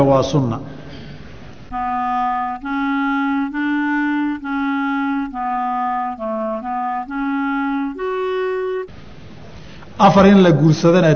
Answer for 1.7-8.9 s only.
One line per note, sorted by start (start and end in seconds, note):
1.71 2.60 B3
2.61 3.50 C#4
3.50 4.40 D4
4.40 5.30 C#4
5.31 6.17 B3
6.17 6.61 A3
6.61 7.06 B3
7.06 7.95 C#4
7.95 8.84 F#4